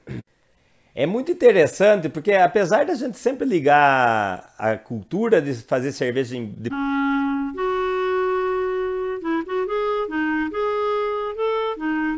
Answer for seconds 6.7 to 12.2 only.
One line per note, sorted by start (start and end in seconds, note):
6.70 7.54 C#4
7.54 9.21 F#4
9.21 9.43 E4
9.46 9.66 F#4
9.66 10.08 G#4
10.08 10.50 D#4
10.50 11.35 G#4
11.35 11.76 A4
11.76 12.18 D#4